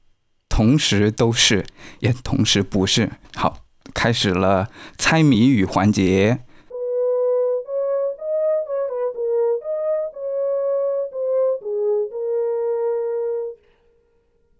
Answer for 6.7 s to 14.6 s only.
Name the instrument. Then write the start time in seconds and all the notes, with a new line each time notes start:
horn
6.70 B4
7.64 C#5
8.18 D#5
8.66 C#5
8.88 B4
9.14 A#4
9.61 D#5
10.12 C#5
11.12 C5
11.61 G#4
12.11 A#4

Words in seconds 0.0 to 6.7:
同时都是，也同时不是。好，开始了猜谜语环节。